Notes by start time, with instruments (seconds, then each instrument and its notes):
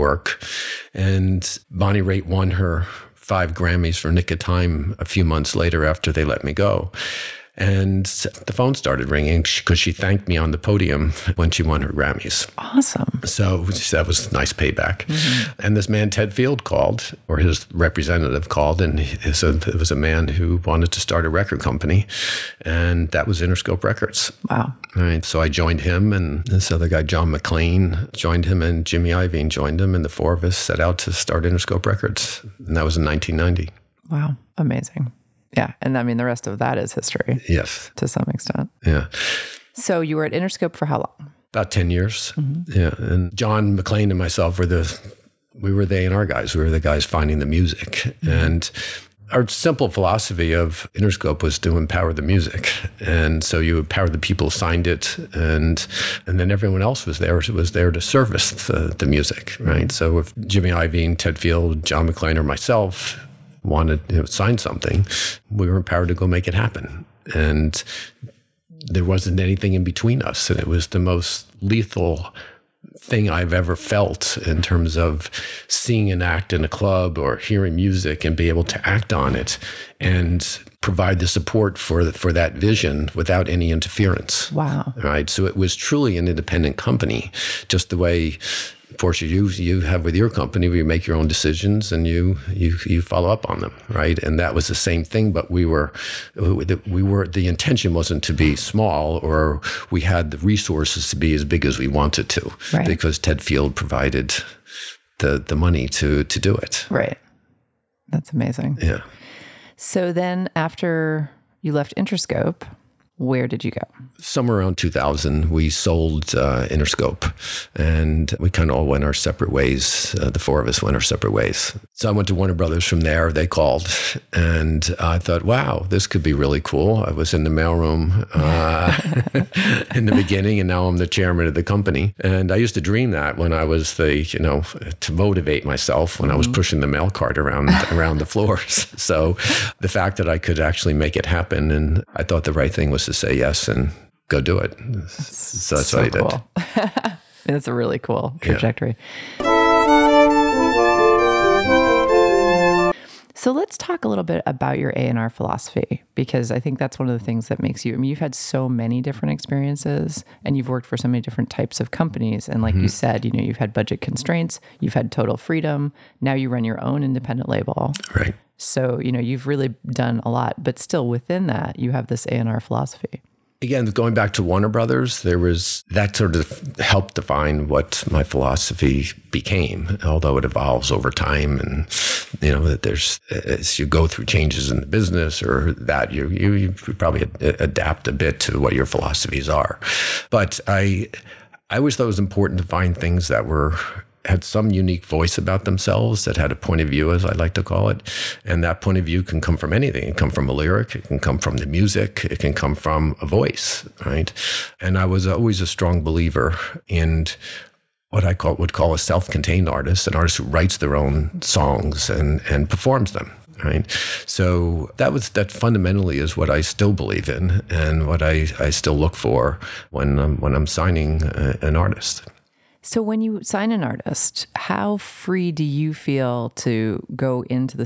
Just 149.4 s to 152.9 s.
149.40 tuba C#4, saxophone E4 A4, violin E5
149.84 tuba D4, saxophone D4, violin F#5
150.07 violin D5
150.30 violin A5
150.52 tuba C4, saxophone E4
150.71 tuba A#3, saxophone F4 D5
150.97 tuba A3
151.17 tuba A#3, violin G5
151.41 tuba G3
151.64 tuba C4, saxophone E4 C5
151.86 tuba A#3
152.07 tuba A3, saxophone F4, violin A5
152.28 tuba G3
152.49 tuba F3
152.75 saxophone D5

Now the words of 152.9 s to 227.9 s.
So let's talk a little bit about your A&R philosophy because I think that's one of the things that makes you I mean you've had so many different experiences and you've worked for so many different types of companies and like you mm-hmm. said, you know, you've had budget constraints, you've had total freedom, now you run your own independent label. Right. So, you know, you've really done a lot, but still within that, you have this A&R philosophy. Again, going back to Warner Brothers, there was that sort of helped define what my philosophy became, although it evolves over time. And, you know, that there's, as you go through changes in the business or that, you, you, you probably ad- adapt a bit to what your philosophies are. But I, I always thought it was important to find things that were had some unique voice about themselves that had a point of view, as I like to call it. And that point of view can come from anything. It can come from a lyric, it can come from the music, it can come from a voice, right? And I was always a strong believer in what I call would call a self-contained artist, an artist who writes their own songs and and performs them. Right. So that was that fundamentally is what I still believe in and what I, I still look for when I'm, when I'm signing uh, an artist. So when you sign an artist, how free do you feel to go into the